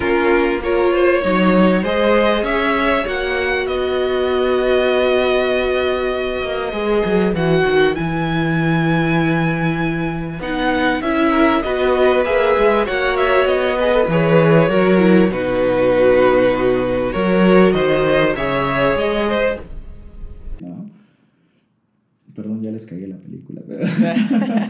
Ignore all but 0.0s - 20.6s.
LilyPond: <<
  \new Staff \with { instrumentName = "violin" } { \time 4/4 \tempo 4 = 98 ais'4 cis''2 dis''4 | e''4 fis''4 dis''2~ | dis''1 | fis''4 gis''2.~ |
gis''4 fis''4 e''4 dis''4 | e''4 fis''8 e''8 dis''4 cis''4~ | cis''4 b'2. | cis''4 dis''4 e''4 dis''4 | }
  \new Staff \with { instrumentName = "violin" } { \time 4/4 f'4 ais'8 c''8 cis''4 c''4 | cis''2 b'2~ | b'1~ | b'1~ |
b'2~ b'8 ais'8 b'4~ | b'4 cis''4. b'4. | ais'4 fis'2. | ais'4 c''4 cis''4. c''8 | }
  \new Staff \with { instrumentName = "viola" } { \time 4/4 cis'4 f'4 dis'4 gis'4~ | gis'4 fis'2.~ | fis'2. gis'4 | fis'4 e'2.~ |
e'4 dis'4 e'4 fis'4 | gis'4 fis'4. gis'16 a'16 gis'4 | fis'8 e'8 dis'2. | fis'2 gis'2 | }
  \new Staff \with { instrumentName = "cello" } { \time 4/4 ais2 fis4 gis4 | cis'4 ais4 b2~ | b2~ b8 ais8 gis8 fis8 | e8 dis8 e2.~ |
e4 b4 cis'4 b4 | ais8 gis8 ais4 b4 e4 | fis4 b,2. | fis4 dis4 cis4 gis4 | }
>>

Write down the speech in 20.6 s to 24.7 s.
¿no? Perdón, ya les cagué la película. pero-